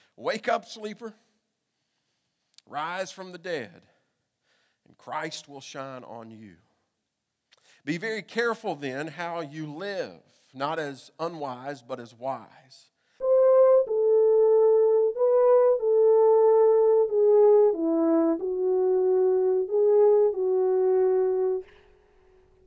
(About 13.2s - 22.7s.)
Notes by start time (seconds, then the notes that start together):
13.20 C5
13.87 A4
15.15 B4
15.79 A4
17.08 G#4
17.73 E4
18.39 F#4
19.68 G#4
20.33 F#4